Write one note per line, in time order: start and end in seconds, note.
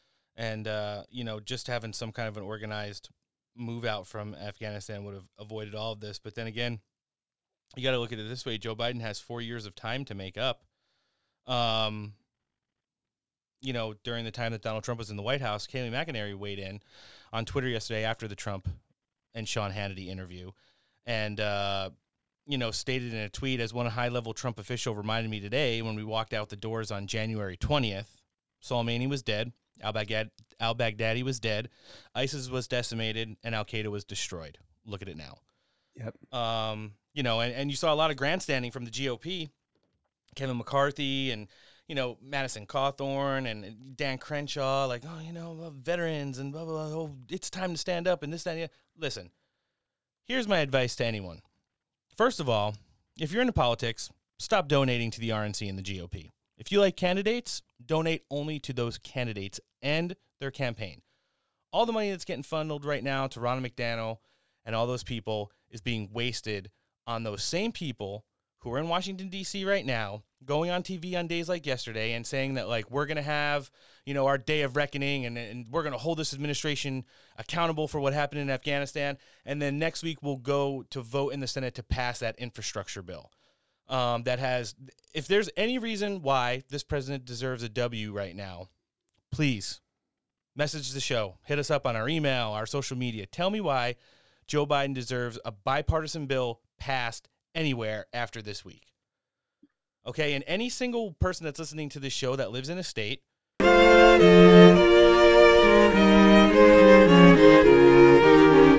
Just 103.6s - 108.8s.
103.60 104.20 A3
103.60 105.92 F4
103.60 104.18 C5
103.60 104.19 F5
104.18 104.76 F3
104.18 104.74 A4
104.18 104.75 D#5
104.74 105.62 A#3
104.74 106.47 A#4
104.74 105.90 D5
105.62 105.91 G#3
105.93 106.49 G3
105.93 107.08 D#4
105.93 106.53 D#5
106.49 106.78 G#3
106.49 108.22 G#4
106.49 107.07 C5
106.79 107.06 G3
107.06 107.34 F3
107.06 107.35 C#4
107.06 107.36 C#5
107.35 107.64 D#3
107.35 107.63 D#4
107.35 107.64 C5
107.63 108.22 C#3
107.63 108.21 F4
107.63 108.78 A#4
108.22 108.78 D#3
108.22 108.49 D#4
108.22 108.78 G4
108.49 108.78 C#4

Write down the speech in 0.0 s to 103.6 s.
And uh, you know, just having some kind of an organized move out from Afghanistan would have avoided all of this. But then again, you got to look at it this way: Joe Biden has four years of time to make up. Um, you know, during the time that Donald Trump was in the White House, Kayleigh McEnany weighed in on Twitter yesterday after the Trump and Sean Hannity interview, and uh, you know, stated in a tweet as one high level Trump official reminded me today when we walked out the doors on January 20th. Soleimani was dead. Al Baghdadi, was dead. ISIS was decimated, and Al Qaeda was destroyed. Look at it now. Yep. Um, you know, and, and you saw a lot of grandstanding from the GOP, Kevin McCarthy and you know Madison Cawthorn and Dan Crenshaw, like oh you know uh, veterans and blah blah. blah. Oh, it's time to stand up and this that. And. Listen, here's my advice to anyone. First of all, if you're into politics, stop donating to the RNC and the GOP. If you like candidates, donate only to those candidates and their campaign. All the money that's getting funneled right now to Ron McDaniel and all those people is being wasted on those same people who are in Washington D.C. right now, going on TV on days like yesterday and saying that like we're gonna have you know our day of reckoning and, and we're gonna hold this administration accountable for what happened in Afghanistan, and then next week we'll go to vote in the Senate to pass that infrastructure bill. Um, that has, if there's any reason why this president deserves a W right now, please message the show, hit us up on our email, our social media. Tell me why Joe Biden deserves a bipartisan bill passed anywhere after this week. Okay, and any single person that's listening to this show that lives in a state